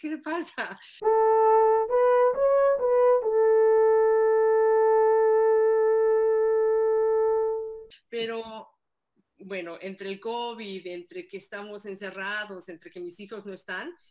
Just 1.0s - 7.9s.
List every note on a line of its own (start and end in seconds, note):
1.02 1.89 A4
1.89 2.33 B4
2.34 2.79 C#5
2.79 3.22 B4
3.22 7.89 A4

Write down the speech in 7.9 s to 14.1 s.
Pero bueno, entre el COVID, entre que estamos encerrados, entre que mis hijos no están,